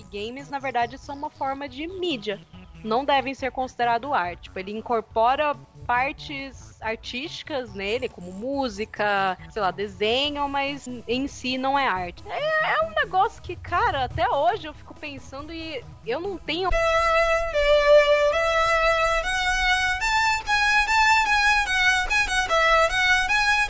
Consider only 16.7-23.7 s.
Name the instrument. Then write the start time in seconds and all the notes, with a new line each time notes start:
violin
16.72 E5
17.53 D5
18.32 E5
19.23 F#5
20.00 A5
20.46 G#5
20.87 A5
21.25 G#5
21.66 F#5
22.10 G#5
22.27 F#5
22.49 E5
22.89 F#5
23.28 G#5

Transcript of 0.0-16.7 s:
games na verdade são uma forma de mídia não devem ser considerados arte. Tipo, ele incorpora partes artísticas nele, como música, sei lá, desenho, mas em si não é arte. É, é um negócio que, cara, até hoje eu fico pensando e eu não tenho